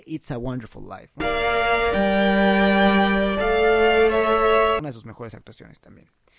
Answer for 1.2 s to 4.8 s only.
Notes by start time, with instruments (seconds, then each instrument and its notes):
1.20 cello A#3, viola A#4, violin D5 F5
1.92 cello G3, violin G5
3.37 cello A3, viola A4, violin F5
4.09 violin C#5 E5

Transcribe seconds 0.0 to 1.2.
It's a Wonderful Life.